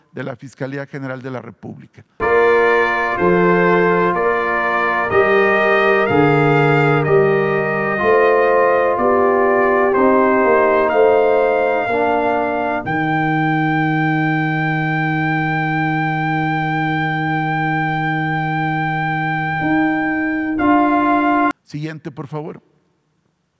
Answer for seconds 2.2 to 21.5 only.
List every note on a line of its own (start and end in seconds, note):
2.20 3.16 A#3
2.20 5.09 F4
2.20 3.16 A#4
2.20 3.17 D5
3.17 4.13 F3
3.17 4.14 A4
3.17 4.14 C5
4.13 5.10 A#3
4.13 8.01 A#4
4.13 5.10 D5
5.10 6.07 G3
5.10 6.07 G4
5.10 6.06 D#5
6.06 7.06 D3
6.06 7.04 G#4
6.06 7.03 F5
7.03 8.01 G3
7.03 7.98 G4
7.03 8.97 D#5
7.98 8.97 A3
7.98 9.91 F4
7.98 9.00 C5
8.97 9.94 B3
8.97 10.93 G4
8.97 9.93 D5
9.93 10.44 C4
9.93 11.89 D#4
9.93 10.89 C5
10.44 10.92 A#3
10.89 11.87 A3
10.89 11.88 C5
10.89 12.82 F5
11.87 12.84 A#3
11.87 12.84 D4
11.87 21.51 A#4
12.84 19.60 D#3
12.84 20.57 D#4
12.84 20.58 G5
19.60 20.57 D#4
20.57 21.51 D4
20.57 21.51 F4
20.57 21.51 F5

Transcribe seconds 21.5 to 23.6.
Siguiente, por favor.